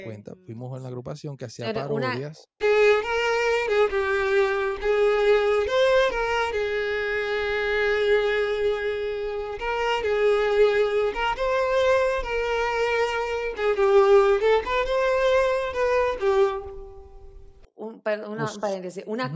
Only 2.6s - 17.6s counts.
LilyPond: \new Staff \with { instrumentName = "violin" } { \time 4/4 \tempo 4 = 137 gis'4 ais'4. gis'8 g'4~ | g'4 gis'2 c''4 | ais'4 gis'2.~ | gis'1 |
ais'4 gis'2~ gis'8 ais'8 | c''2 ais'2~ | ais'4 gis'8 g'4. a'8 b'8 | c''2 b'4 g'4 | }